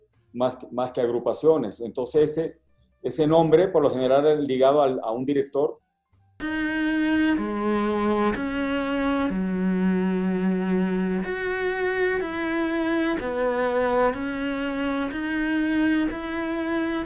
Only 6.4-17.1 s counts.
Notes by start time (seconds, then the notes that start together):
6.40 D#4
7.37 G#3
8.36 C#4
9.29 F#3
11.23 F#4
12.20 E4
13.19 B3
14.14 C#4
15.11 D#4
16.11 E4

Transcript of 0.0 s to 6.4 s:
más, más que agrupaciones. Entonces ese, ese nombre por lo general ligado a un director,